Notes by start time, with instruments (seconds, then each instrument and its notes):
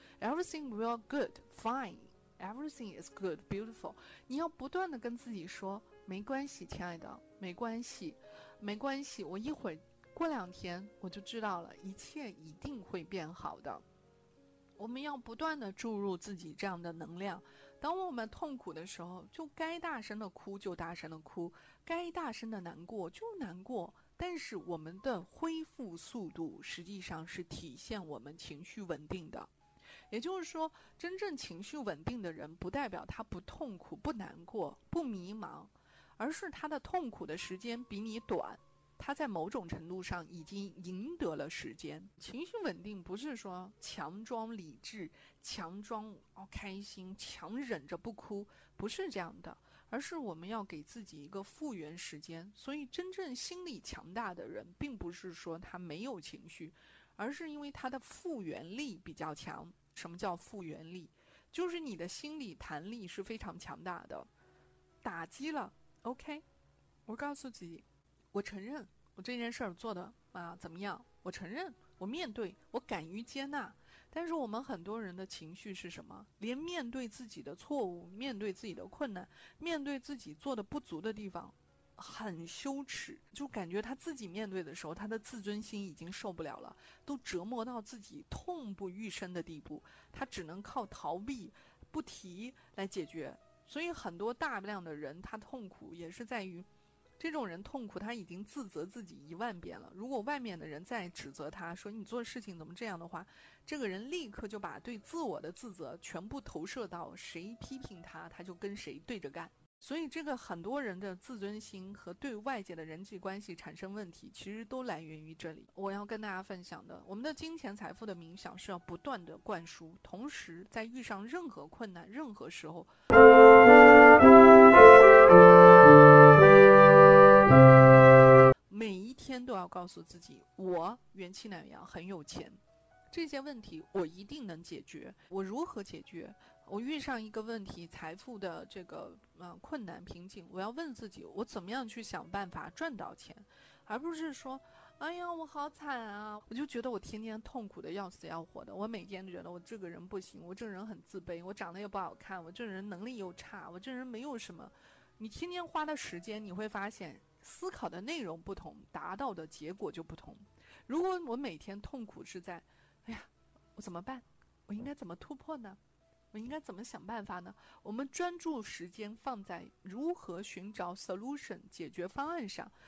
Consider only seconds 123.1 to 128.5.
123.10 tuba A3, trombone C4, horn A4, trumpet F5
123.63 tuba B3, trombone D4
124.18 tuba C4, trombone E4, horn G4, trumpet E5
124.73 tuba A3, trombone F4, horn C5
125.01 trombone G4
125.28 tuba F3, trombone A4, trumpet D5
125.82 tuba D3
126.37 tuba G3, trombone G4, horn B4
127.48 tuba C3, horn C5, trumpet E5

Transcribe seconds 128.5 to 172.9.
每一天都要告诉自己，我元气奶羊很有钱，这些问题我一定能解决。我如何解决？我遇上一个问题，财富的这个呃困难瓶颈，我要问自己，我怎么样去想办法赚到钱，而不是说，哎呀，我好惨啊！我就觉得我天天痛苦的要死要活的，我每天觉得我这个人不行，我这个人很自卑，我长得也不好看，我这人能力又差，我这人没有什么。你天天花的时间，你会发现。思考的内容不同，达到的结果就不同。如果我每天痛苦是在，哎呀，我怎么办？我应该怎么突破呢？我应该怎么想办法呢？我们专注时间放在如何寻找 solution 解决方案上，